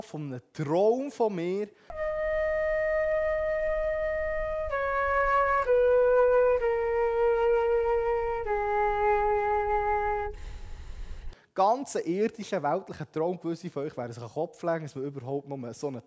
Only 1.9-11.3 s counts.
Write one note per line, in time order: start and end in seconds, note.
1.90 4.70 D#5
4.70 5.64 C#5
5.65 6.59 B4
6.60 8.45 A#4
8.45 10.32 G#4